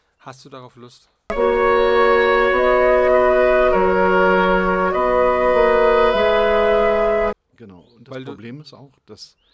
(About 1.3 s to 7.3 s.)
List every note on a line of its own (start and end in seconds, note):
1.30 2.51 A#3
1.30 6.14 F#4
1.30 3.10 C#5
1.30 2.55 C#5
2.51 3.71 B3
2.51 3.73 D#5
3.12 3.71 B4
3.71 4.93 F#3
3.71 4.91 A#4
3.71 4.92 C#5
4.92 5.53 B3
4.92 7.33 B4
4.92 6.10 D#5
5.54 6.13 A#3
6.10 7.33 G#3
6.10 7.33 G#4
6.10 7.30 E5